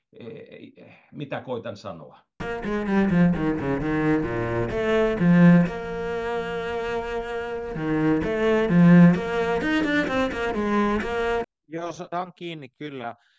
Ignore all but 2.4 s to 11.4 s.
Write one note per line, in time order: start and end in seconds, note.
2.40 2.63 A#3
2.64 2.86 G#3
2.86 3.09 G3
3.10 3.33 F3
3.35 3.59 D#3
3.59 3.80 C#3
3.80 4.23 D#3
4.23 4.69 A#2
4.70 5.17 A3
5.19 5.66 F3
5.66 7.75 A#3
7.75 8.21 D#3
8.24 8.69 A3
8.69 9.14 F3
9.14 9.61 A#3
9.61 9.84 D#4
9.84 10.07 D4
10.07 10.30 C4
10.32 10.54 A#3
10.54 11.00 G#3
11.01 11.44 A#3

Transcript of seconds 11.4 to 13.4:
Joo, saan kiinni kyllä.